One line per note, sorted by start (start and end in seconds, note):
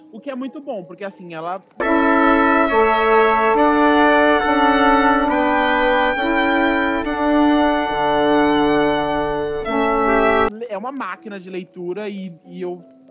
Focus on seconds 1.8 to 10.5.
1.80 2.69 C#4
1.80 2.69 E4
1.80 2.67 A4
1.80 3.56 E5
2.69 3.53 A3
2.69 4.41 A4
2.69 3.56 C#5
3.53 4.40 D4
3.53 4.40 D5
3.53 5.29 F#5
4.40 5.27 C#4
4.40 6.15 D4
4.40 5.27 A4
5.27 6.14 B3
5.27 6.15 B4
5.27 7.03 G5
6.15 7.02 C#4
6.15 7.04 E4
6.15 10.06 A4
7.03 7.90 D4
7.03 9.65 D4
7.03 9.64 F#5
7.90 9.64 D3
9.64 10.48 A3
9.64 10.48 C#4
9.64 10.48 E5
10.06 10.48 G4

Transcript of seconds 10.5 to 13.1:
é uma máquina de leitura e, e eu,